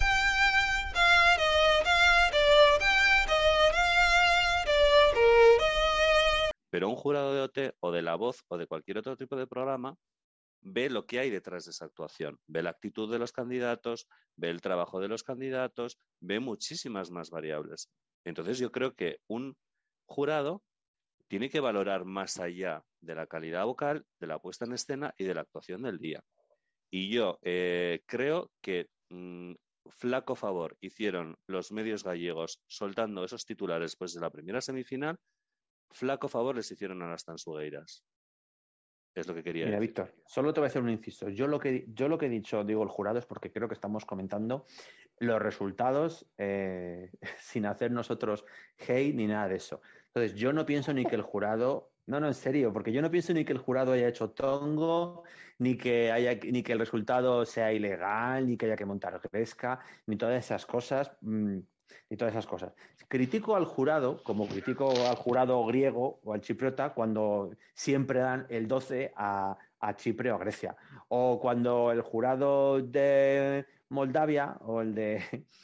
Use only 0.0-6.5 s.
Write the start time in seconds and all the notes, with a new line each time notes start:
0.00 G5
0.94 F5
1.37 D#5
1.84 F5
2.32 D5
2.79 G5
3.27 D#5
3.72 F5
4.66 D5
5.14 A#4
5.59 D#5